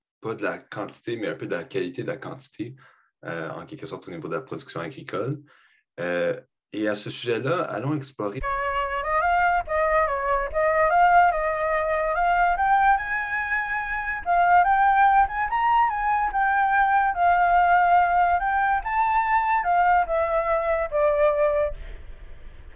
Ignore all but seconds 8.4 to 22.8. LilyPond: \new Staff \with { instrumentName = "flute" } { \time 4/4 \tempo 4 = 144 cis''4. dis''8 f''4 dis''4 | cis''4 dis''4 f''4 dis''4~ | dis''4 f''4 g''4 gis''4~ | gis''2 f''4 g''4~ |
g''8 gis''8 ais''4 gis''4 g''4~ | g''4 f''2. | g''4 a''2 f''4 | e''2 d''2 | }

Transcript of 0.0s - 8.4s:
pas de la quantité, mais un peu de la qualité de la quantité, en quelque sorte au niveau de la production agricole. et à ce sujet-là, allons explorer